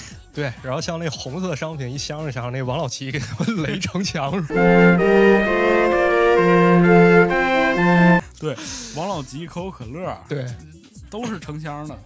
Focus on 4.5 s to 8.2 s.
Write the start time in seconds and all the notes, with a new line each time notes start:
4.50 F3 C4 A4 F5
4.96 G4 A#4 D#5
5.02 G3
5.45 A3 F4 C5
5.90 A#3 D5
6.11 A#4
6.36 F3 C5
6.82 A4 F5
7.29 C4 C5 G5
7.53 E4
7.74 F3 F4 A5
7.96 E4